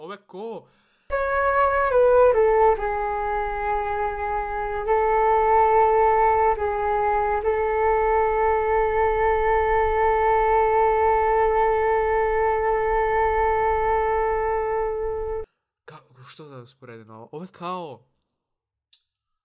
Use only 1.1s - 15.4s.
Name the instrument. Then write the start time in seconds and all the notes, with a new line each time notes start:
flute
1.10 C#5
1.91 B4
2.33 A4
2.77 G#4
4.86 A4
6.57 G#4
7.43 A4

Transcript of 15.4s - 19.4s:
Ka, što da usporedim ovo? Je kao...